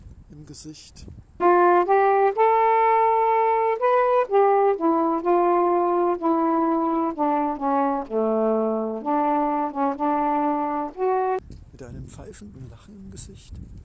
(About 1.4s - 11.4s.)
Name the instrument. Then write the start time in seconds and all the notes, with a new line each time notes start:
saxophone
1.40 F4
1.85 G4
2.35 A4
3.79 B4
4.28 G4
4.76 E4
5.21 F4
6.17 E4
7.14 D4
7.56 C#4
8.07 A3
9.01 D4
9.71 C#4
9.95 D4
10.94 F#4